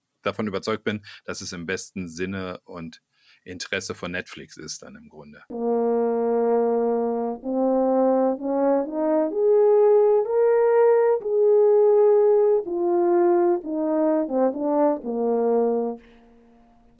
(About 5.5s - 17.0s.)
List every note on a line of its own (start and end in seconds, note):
5.50 7.40 A#3
7.43 8.38 C4
8.38 8.84 C#4
8.84 9.31 D#4
9.31 10.25 G#4
10.25 11.20 A#4
11.21 12.63 G#4
12.65 13.61 F4
13.63 14.28 D#4
14.28 14.52 C4
14.53 15.01 D4
15.03 15.98 A#3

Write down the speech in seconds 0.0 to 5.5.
davon überzeugt bin, dass es im besten Sinne und Interesse von Netflix ist dann im Grunde.